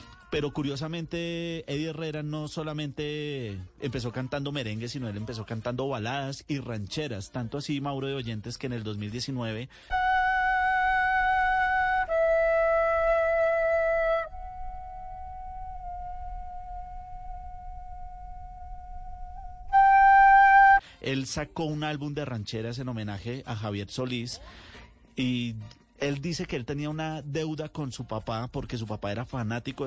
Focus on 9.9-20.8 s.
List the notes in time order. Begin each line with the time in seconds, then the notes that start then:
9.90 F#5
12.07 E5
14.25 F#5
19.70 G5